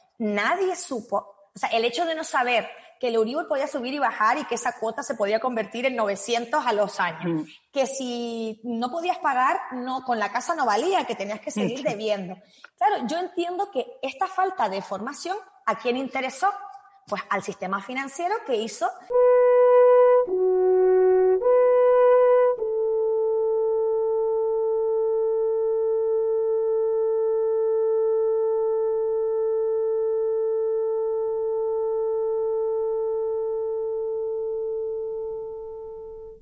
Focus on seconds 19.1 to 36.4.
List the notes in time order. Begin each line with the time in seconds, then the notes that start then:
19.10 B4
20.27 F#4
21.41 B4
22.58 A4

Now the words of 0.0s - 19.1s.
nadie supo, o sea, el hecho de no saber que el Euribor podía subir y bajar y que esa cuota se podía convertir en 900 a los años. Mm. Que si no podías pagar, no, con la casa no valía, que tenías que seguir debiendo. Claro, yo entiendo que esta falta de formación, ¿a quién interesó? Pues al sistema financiero que hizo